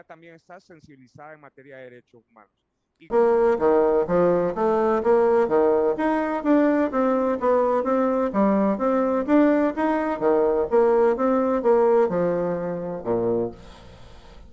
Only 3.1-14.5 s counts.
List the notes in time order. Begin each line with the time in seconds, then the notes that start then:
3.10 A#3
3.58 D#3
4.07 F3
4.55 A3
5.03 A#3
5.48 D#3
5.97 D#4
6.43 D4
6.91 C4
7.40 B3
7.83 C4
8.32 G3
8.78 C4
9.26 D4
9.76 D#4
10.19 D#3
10.70 A#3
11.16 C4
11.62 A#3
12.08 F3
13.04 A#2